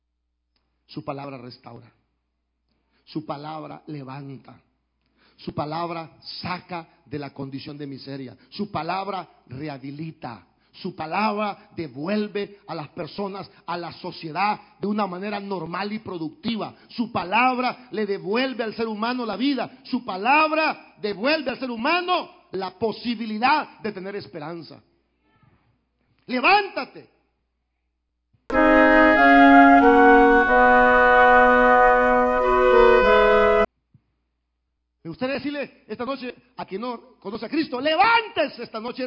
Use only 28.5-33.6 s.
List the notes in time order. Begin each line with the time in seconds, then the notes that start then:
28.50 C4 D#4 G#4 D#5
29.16 C#4 F5
29.79 A#3 F#4 F#5
30.46 B3 D#5
32.40 F#4 B4
32.70 A#3
33.01 G#3 G#4 E5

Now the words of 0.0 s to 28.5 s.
su palabra restaura. Su palabra levanta. Su palabra saca de la condición de miseria. Su palabra rehabilita. Su palabra devuelve a las personas, a la sociedad de una manera normal y productiva. Su palabra le devuelve al ser humano la vida. Su palabra devuelve al ser humano la posibilidad de tener esperanza. Levántate.